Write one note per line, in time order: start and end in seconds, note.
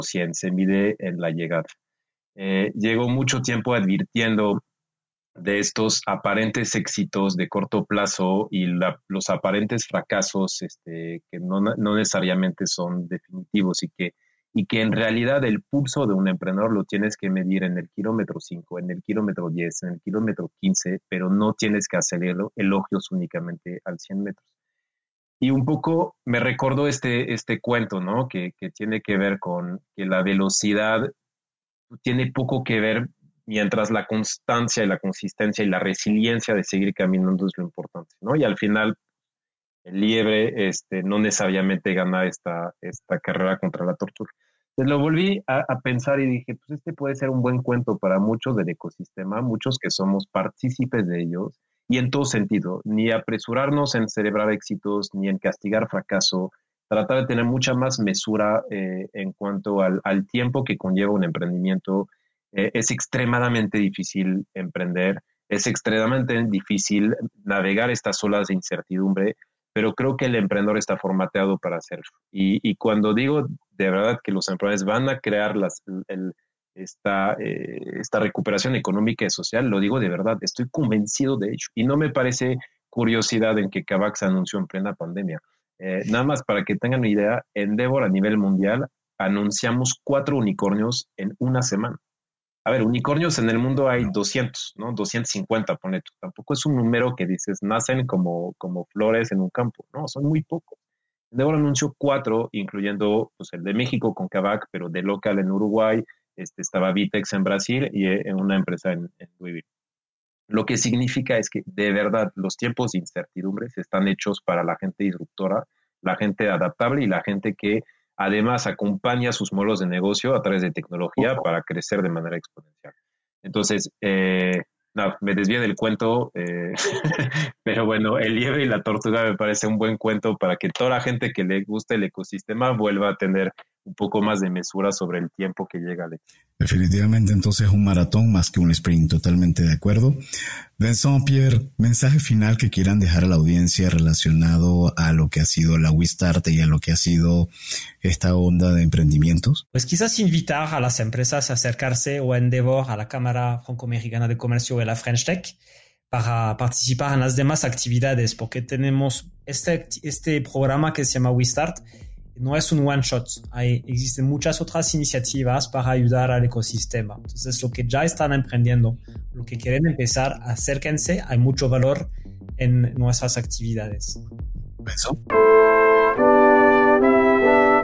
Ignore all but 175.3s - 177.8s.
175.30 176.16 A3
175.30 176.16 E4
175.30 176.15 A4
175.30 176.15 C5
176.15 177.00 B3
176.15 177.00 D4
176.15 177.83 G4
176.15 177.01 D5
177.00 177.41 C4
177.00 177.42 E4
177.00 177.83 E5
177.41 177.83 B3
177.41 177.83 D4